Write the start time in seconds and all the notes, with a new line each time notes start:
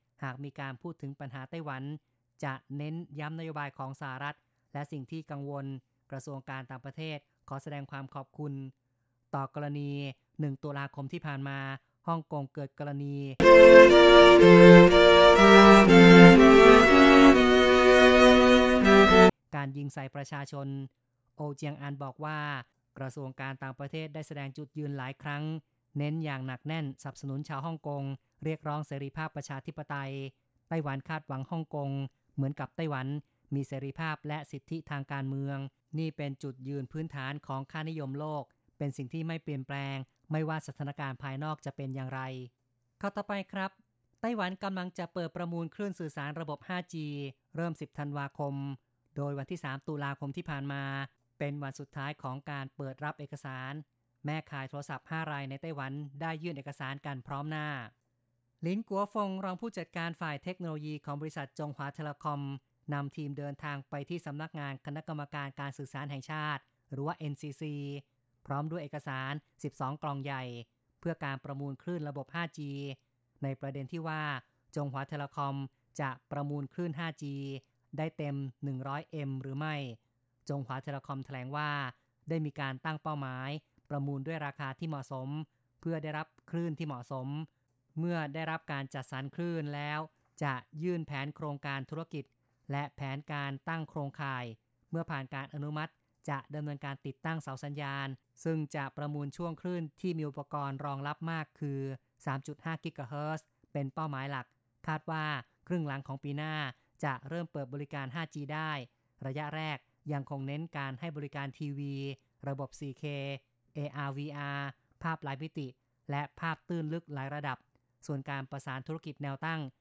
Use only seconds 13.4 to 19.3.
13.40 A3 F4 C5
13.88 A#3 A#4 D5
14.38 F3 A4 C5
14.87 A#3 A#4 D5
15.35 G3 G4 E5
15.85 F3 C4 A4 F5
16.35 A3 G4 E5
16.62 B3
16.84 A#3 C#4 F#4
17.33 B3 D#5
18.81 G3 G4 E5
19.09 F#3 A4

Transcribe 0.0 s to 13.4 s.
หากมีการพูดถึงปัญหาไต้หวันจะเน้นย้ำนโยบายของสหรัฐและสิ่งที่กังวลกระทรวงการต่างประเทศขอแสดงความขอบคุณต่อกรณี 1 ตุลาคมที่ผ่านมา ฮ่องกงเกิดกรณี